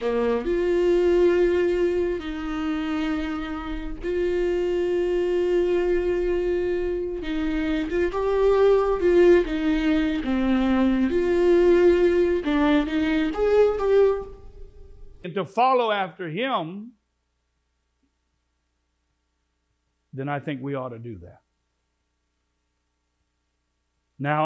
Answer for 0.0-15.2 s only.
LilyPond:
\new Staff \with { instrumentName = "viola" } { \time 4/4 \tempo 4 = 135 ais4 f'2.~ | f'4 dis'2.~ | dis'4 f'2.~ | f'1~ |
f'16 dis'4. f'8 g'4.~ g'16~ | g'16 f'4 dis'4.~ dis'16 c'4~ | c'4 f'2. | d'4 dis'4 gis'4 g'4 | }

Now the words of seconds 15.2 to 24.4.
and to follow after him, then I think we ought to do that. Now